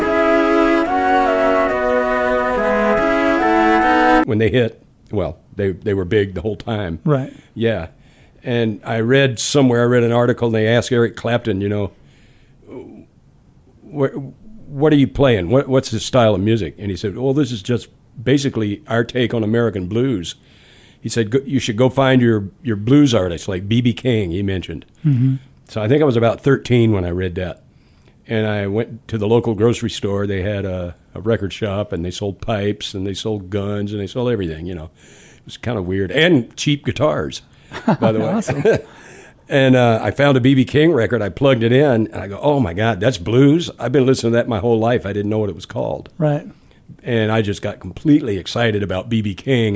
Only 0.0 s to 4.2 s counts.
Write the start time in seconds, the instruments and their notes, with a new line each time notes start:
0.00 cello C#4 E4, trumpet G#4, flute E5
0.86 cello A#3 C#4, trumpet F#4, flute F#5
1.26 flute E5
1.68 cello B3, flute D#5
2.55 cello G#3, trumpet G#4, flute E5
2.97 cello C#4 E4
3.37 trumpet A4, flute F#5
3.43 cello A3
3.82 cello B3 D#4